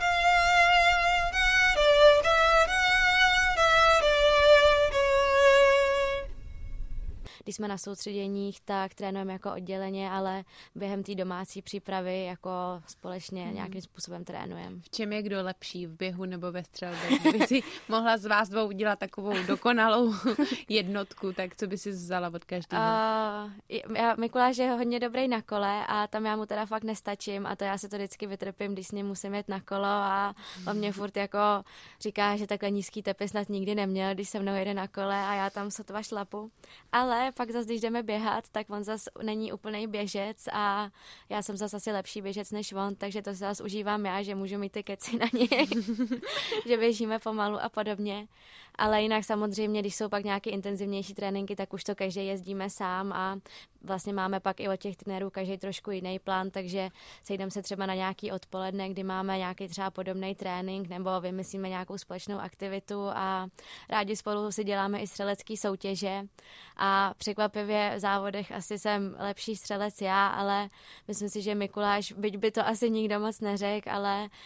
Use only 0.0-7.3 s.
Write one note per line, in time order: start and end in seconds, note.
0.00 1.32 F5
1.32 1.76 F#5
1.76 2.20 D5
2.23 2.67 E5
2.67 3.56 F#5
3.56 4.01 E5
4.01 4.91 D5
4.91 6.25 C#5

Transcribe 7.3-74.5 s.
když jsme na soustředěních, tak trénujeme jako odděleně, ale během té domácí přípravy jako společně hmm. nějakým způsobem trénujeme. V čem je kdo lepší, v běhu nebo ve střelbě? Kdyby si mohla z vás dvou udělat takovou dokonalou jednotku, tak co by si vzala od každého? Každého. Uh, já, Mikuláš je hodně dobrý na kole a tam já mu teda fakt nestačím a to já se to vždycky vytrpím, když s ním musím jet na kolo a on mě furt jako říká, že takhle nízký tepy snad nikdy neměl, když se mnou jede na kole a já tam sotva šlapu. Ale pak zase, když jdeme běhat, tak on zase není úplný běžec a já jsem zase asi lepší běžec než on, takže to zase užívám já, že můžu mít ty keci na něj, že běžíme pomalu a podobně. Ale jinak samozřejmě, když jsou pak nějaké intenzivnější tréninky, tak už to každý jezdíme sám a vlastně máme pak i od těch trenérů každý trošku jiný plán, takže sejdeme se třeba na nějaký odpoledne, kdy máme nějaký třeba podobný trénink nebo vymyslíme nějakou společnou aktivitu a rádi spolu si děláme i střelecké soutěže a překvapivě v závodech asi jsem lepší střelec já, ale myslím si, že Mikuláš, byť by to asi nikdo moc neřekl, ale